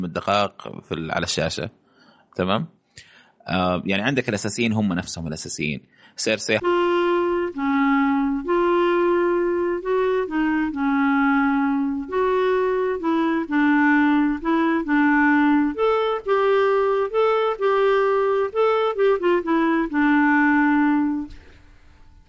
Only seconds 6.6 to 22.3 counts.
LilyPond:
\new Staff \with { instrumentName = "clarinet" } { \time 4/4 \tempo 4 = 131 f'2 cis'2 | f'2. fis'4 | dis'4 cis'2. | fis'2 e'4 d'4~ |
d'4 e'4 d'2 | a'4 g'2 a'4 | g'2 a'4 g'8 f'8 | e'4 d'2. | }